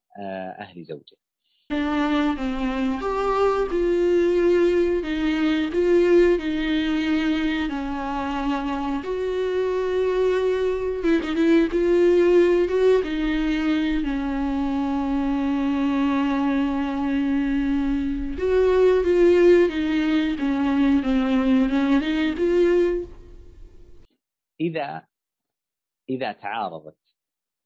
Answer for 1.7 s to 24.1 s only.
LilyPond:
\new Staff \with { instrumentName = "viola" } { \time 4/4 \tempo 4 = 90 d'4 c'4 g'4 f'4~ | f'4 dis'4 f'4 dis'4~ | dis'4 cis'2 fis'4~ | fis'2 e'16 dis'16 e'8 f'4~ |
f'8 fis'8 dis'4. cis'4.~ | cis'1~ | cis'4 fis'4 f'4 dis'4 | cis'4 c'4 cis'8 dis'8 f'4 | }